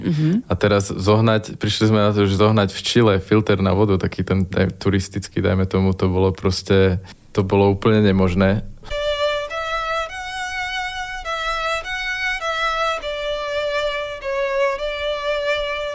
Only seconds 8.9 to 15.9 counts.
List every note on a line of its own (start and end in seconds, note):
8.90 9.47 D5
9.49 10.08 E5
10.08 11.24 F#5
11.24 11.83 E5
11.84 12.40 F#5
12.40 12.99 E5
13.02 14.19 D5
14.21 14.78 C#5
14.78 15.95 D5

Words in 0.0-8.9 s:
Mm-hmm. A teraz zohnať, prišli sme na to, že zohnať v Čile filter na vodu, taký ten daj, turistický, dajme tomu, to bolo proste, to bolo úplne nemožné.